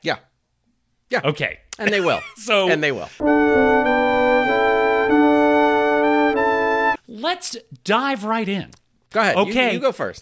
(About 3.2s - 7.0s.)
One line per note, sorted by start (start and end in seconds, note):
3.20 3.51 D4
3.20 4.46 D4
3.20 3.84 A4
3.20 3.84 F#5
3.54 3.83 C4
3.83 4.45 B3
3.83 4.44 B4
3.83 5.09 G5
4.44 5.07 C#4
4.44 5.08 E4
4.44 6.94 A4
5.08 6.33 D4
5.08 6.32 D4
5.08 6.03 F#5
6.03 6.34 G5
6.32 6.94 C#4
6.32 6.95 E4
6.32 6.96 A5